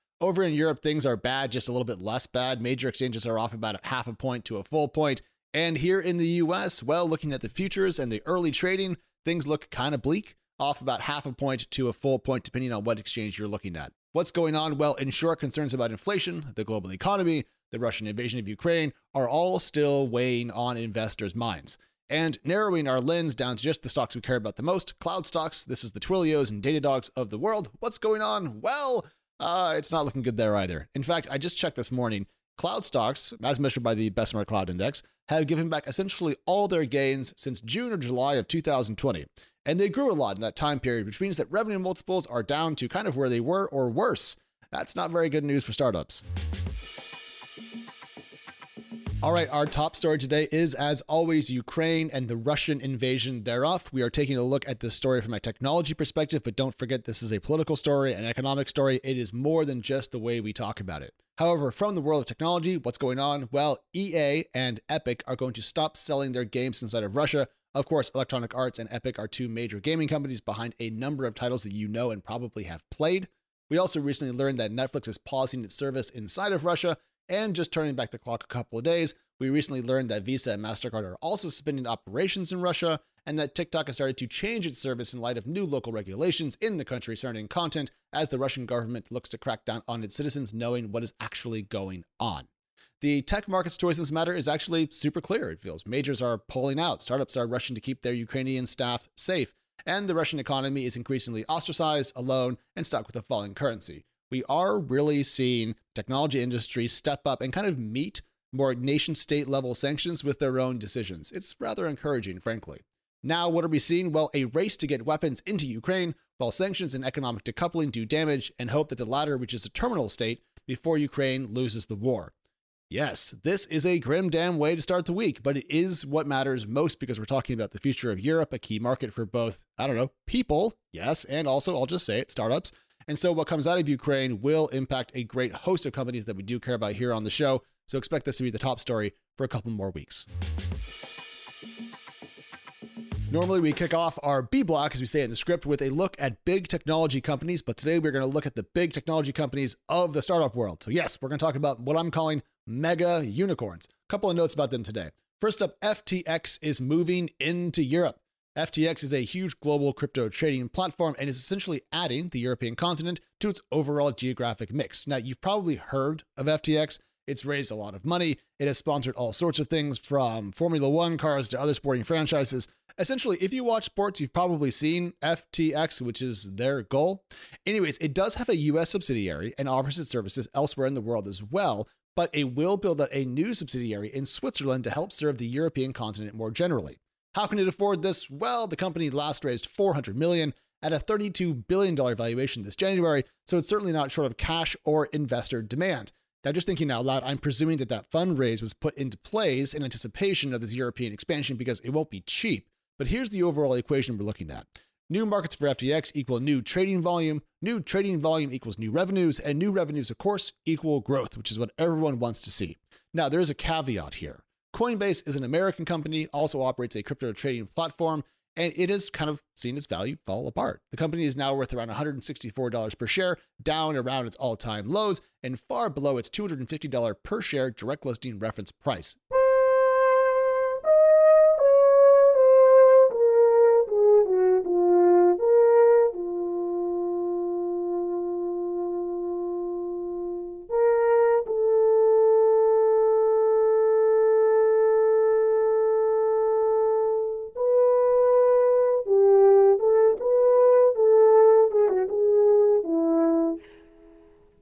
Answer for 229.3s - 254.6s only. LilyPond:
\new Staff \with { instrumentName = "horn" } { \time 4/4 \tempo 4 = 79 c''2 dis''4 cis''4 | c''4 ais'4 gis'8 fis'8 f'4 | ais'4 f'2.~ | f'2. ais'4 |
a'1~ | a'1 | b'2 g'4 a'8 b'8~ | b'8 a'4 gis'16 fis'16 gis'4 e'4 | }